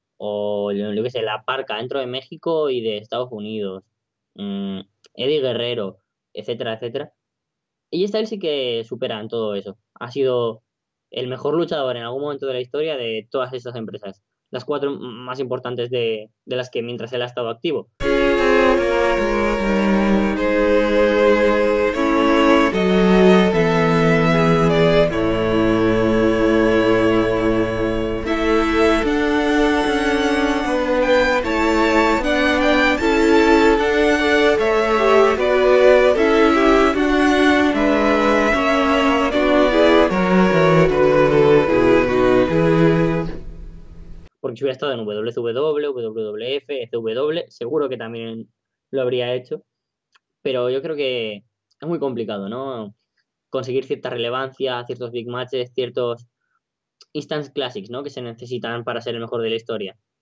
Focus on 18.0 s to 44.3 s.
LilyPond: <<
  \new Staff \with { instrumentName = "violin" } { \time 4/4 \tempo 4 = 76 cis''2. c''4~ | c''4 cis''4 dis''4 e''4~ | e''8 d''8 cis''2.~ | cis''4 e''4 fis''2~ |
fis''8 g''8 a''4 fis''8 g''8 a''4 | fis''4 e''4 d''4 e''4 | fis''4 e''2 d''4 | cis''4 b'2. | }
  \new Staff \with { instrumentName = "violin" } { \time 4/4 gis'4 ais'2 gis'4~ | gis'4 e'4 a'2 | gis'4 e'2.~ | e'4 a'2. |
b'4 cis''4 d''4 a'4~ | a'8 d''8 cis''4 b'4 a'8 g'8 | fis'4 b'4 cis''4 fis'8 gis'8 | ais'4 b'8 a'8 gis'8 fis'8 gis'4 | }
  \new Staff \with { instrumentName = "viola" } { \time 4/4 f'2 dis'2~ | dis'4 cis'4 fis'4 b4~ | b4 a2.~ | a4 e'4 d'2~ |
d'4 e'4 d'4 e'4 | d'8 a'4 g'8 fis'4 e'4 | d'2 cis'4 d'8 e'8 | fis'2 e'8 dis'8 e'4 | }
  \new Staff \with { instrumentName = "cello" } { \time 4/4 cis'8 c'8 ais8 gis8 g4 gis4~ | gis4 a4 fis4 e4~ | e4 a,2.~ | a,4 a4 d'4 cis'4 |
b4 a4 b4 cis'4 | d'4 a4 b4 cis'4 | d'4 gis4 ais4 b4 | fis8 e8 d4 b,4 e4 | }
>>